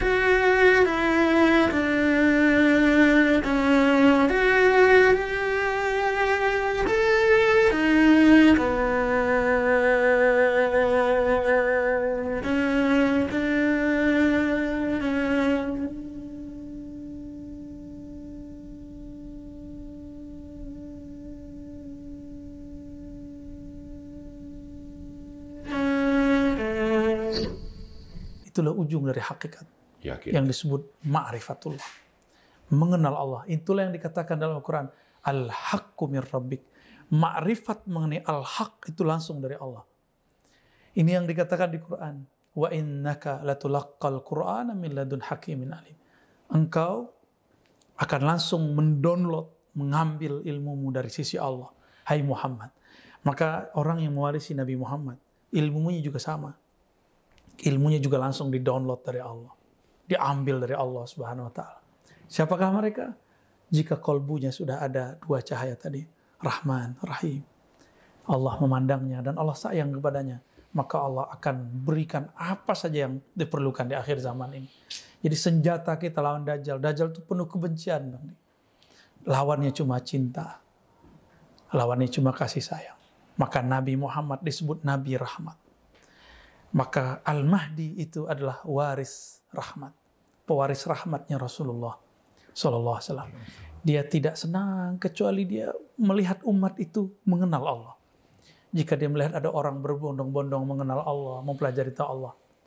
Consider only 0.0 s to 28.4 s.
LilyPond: \new Staff \with { instrumentName = "cello" } { \time 4/4 \tempo 4 = 70 fis'4 e'4 d'2 | cis'4 fis'4 g'2 | a'4 dis'4 b2~ | b2~ b8 cis'4 d'8~ |
d'4. cis'4 d'4.~ | d'1~ | d'1~ | d'2 cis'4 a4 | }